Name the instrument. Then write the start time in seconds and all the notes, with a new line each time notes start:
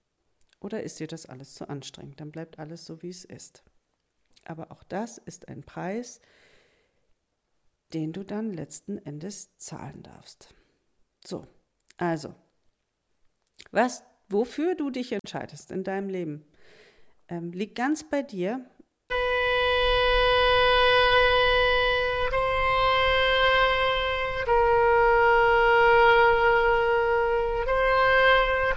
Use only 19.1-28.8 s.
oboe
19.10 B4
22.31 C5
24.46 A#4
27.66 C5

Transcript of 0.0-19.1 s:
Oder ist dir das alles zu anstrengend? Dann bleibt alles so, wie es ist. Aber auch das ist ein Preis, den du dann letzten Endes zahlen darfst. So, also, was, wofür du dich entscheidest in deinem Leben, ähm, liegt ganz bei dir.